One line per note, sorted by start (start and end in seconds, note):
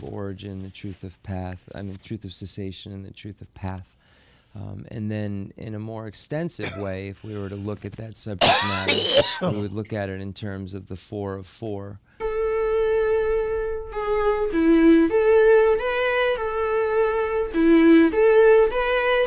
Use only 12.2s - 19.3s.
12.20 13.92 A4
13.92 14.49 G#4
14.52 15.10 E4
15.10 15.79 A4
15.79 16.36 B4
16.36 17.52 A4
17.53 18.11 E4
18.12 18.70 A4
18.70 19.26 B4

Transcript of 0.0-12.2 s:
origin, the truth of path, I mean, truth of cessation, and the truth of path. Um, and then, in a more extensive way, if we were to look at that subject matter, we would look at it in terms of the four of four,